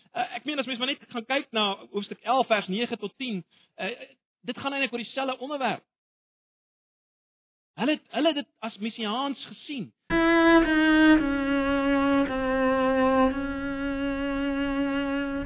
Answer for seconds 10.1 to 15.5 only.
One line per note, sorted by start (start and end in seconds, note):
10.10 10.64 E4
10.64 11.18 D#4
11.19 12.26 C#4
12.28 13.31 C4
13.31 15.45 C#4